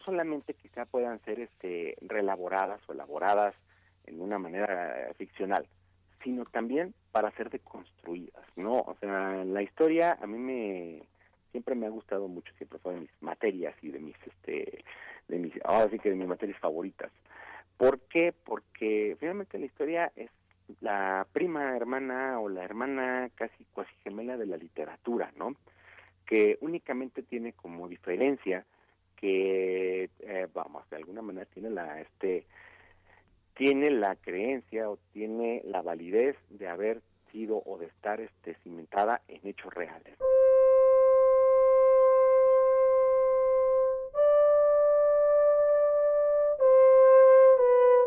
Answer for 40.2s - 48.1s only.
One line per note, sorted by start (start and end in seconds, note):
40.20 44.13 C5
44.13 46.59 D5
46.59 47.57 C5
47.57 48.06 B4